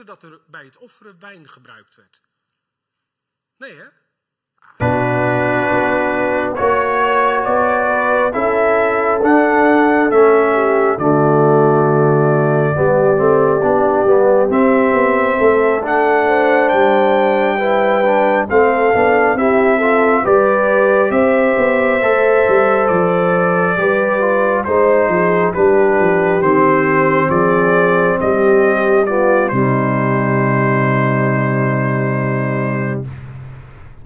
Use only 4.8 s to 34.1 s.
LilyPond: <<
  \new Staff \with { instrumentName = "trumpet" } { \time 4/4 \tempo 4 = 68 b'2 cis''4 d''4 | e''4 fis''4 e''4 d''4~ | d''2. e''4~ | e''8 fis''4 g''2 f''8~ |
f''8 e''4 d''4 e''4.~ | e''8 d''2 c''4 b'8~ | b'8 c''4 d''4 dis''4 d''8 | c''1 | }
  \new Staff \with { instrumentName = "horn" } { \time 4/4 fis'2 cis''4. b'8 | a'2~ a'8 g'8 fis'4~ | fis'4 g'2. | a'4 c''4. b'4 a'8~ |
a'8 g'8 a'8 b'4 c''4.~ | c''4. b'4 c''8 gis'8 g'8~ | g'4. gis'4 g'4 f'8 | dis'1 | }
  \new Staff \with { instrumentName = "trombone" } { \time 4/4 d'2 fis'2 | e'4 d'4 cis'4 a4~ | a4 b8 c'8 d'8 b8 c'4~ | c'8 d'2 e'8 d'8 c'8 |
d'8 e'8 f'8 g'2 a'8~ | a'4. g'8 f'8 dis'4 d'8~ | d'8 c'2. b8 | g1 | }
  \new Staff \with { instrumentName = "tuba" } { \time 4/4 b,4 b4 ais4 b4 | cis'4 d'4 a4 d4~ | d4 g8 a8 b8 g8 c'8 b8 | a4. g2 a8 |
b8 c'4 g4 c'8 b8 a8 | g8 f4 g4 gis8 f8 g8 | f8 dis4 f4 g4. | c1 | }
>>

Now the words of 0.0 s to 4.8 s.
dat er bij het offeren wijn gebruikt werd? Nee, hè? Ah,